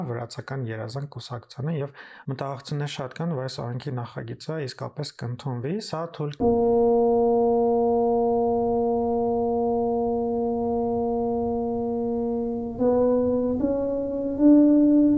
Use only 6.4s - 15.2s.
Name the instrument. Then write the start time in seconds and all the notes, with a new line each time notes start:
tuba
6.40 A#3
12.78 B3
13.59 C#4
14.37 D4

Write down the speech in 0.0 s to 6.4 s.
վրացական երազանք կուսակցությունը եւ մտահղություններ շատ կան, որ այս օրենքի նախագիծը իսկապես կընդունվի, սա թույլ